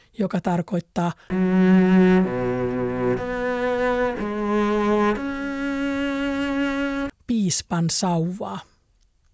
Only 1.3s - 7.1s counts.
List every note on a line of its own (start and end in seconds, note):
1.30 2.24 F#3
2.24 3.17 B2
3.17 4.14 B3
4.19 5.16 G#3
5.16 7.09 C#4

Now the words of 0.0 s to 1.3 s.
joka tarkoittaa